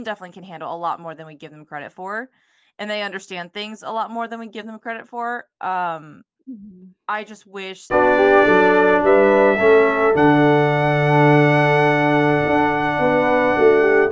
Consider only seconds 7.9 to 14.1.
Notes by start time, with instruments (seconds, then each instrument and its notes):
7.90 tuba B3, trombone D4, horn F#4, trumpet D5
8.17 horn G4
8.44 tuba F#3, horn A4
9.02 tuba G3, horn B4, trumpet E5
9.56 tuba A3, trombone C#4, horn A4
10.13 tuba D3, trombone D4, trumpet F#5
12.45 tuba D4
12.99 tuba B3, horn B4
13.57 tuba A3, horn F#4
13.81 horn G4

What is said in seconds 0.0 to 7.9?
definitely can handle a lot more than we give them credit for and they understand things a lot more than we give them credit for. Um Mhm. i just wish